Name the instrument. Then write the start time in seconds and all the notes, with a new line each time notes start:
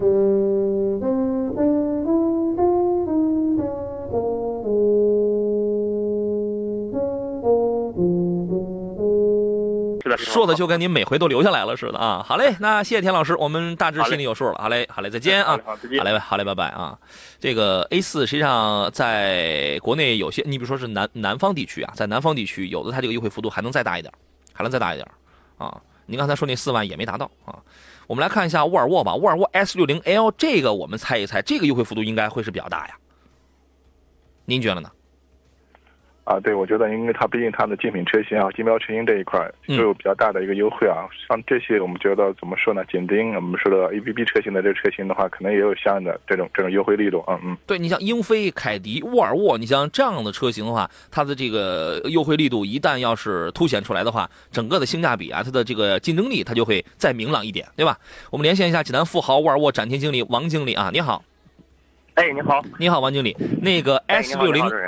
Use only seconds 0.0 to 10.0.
tuba
0.00 G3
1.00 C4
1.56 D4
2.05 E4
2.57 F4
3.06 D#4
3.58 C#4
4.12 A#3
4.63 G#3
6.92 C#4
7.42 A#3
7.96 F3
8.49 F#3
8.96 G#3